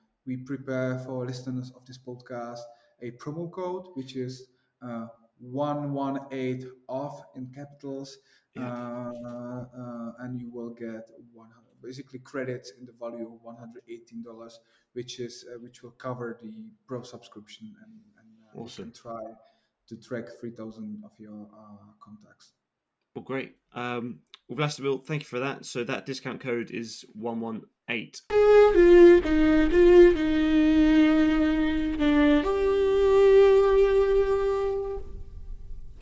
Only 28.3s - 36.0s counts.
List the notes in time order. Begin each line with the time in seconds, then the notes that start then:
28.30 G#4
28.74 F4
29.24 D#4
29.71 F4
30.15 D#4
31.98 D4
32.43 G4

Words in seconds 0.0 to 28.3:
we prepare for listeners of this podcast a promo code, which is uh, 118 off in capitals. Yeah. Uh, uh, and you will get 100, basically credits in the value of $118, which is uh, which will cover the pro subscription and, and uh, awesome. you can try to track 3,000 of your uh, contacts. Well, great. Um, well, Vlastimil, thank you for that. So that discount code is 118